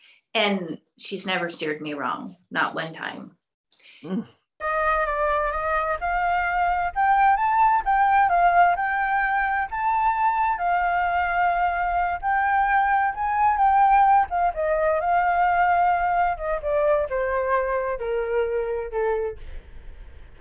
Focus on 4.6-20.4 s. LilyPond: \new Staff \with { instrumentName = "flute" } { \time 4/4 \tempo 4 = 130 dis''4 d''4 dis''4 f''4~ | f''4 g''4 a''4 g''4 | f''4 g''2 a''4~ | a''4 f''2.~ |
f''8 g''2 gis''4 g''8~ | g''4 f''8 dis''4 f''4.~ | f''4. dis''8 d''4 c''4~ | c''4 ais'2 a'4 | }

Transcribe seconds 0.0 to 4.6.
And she's never steered me wrong, not one time. Mm.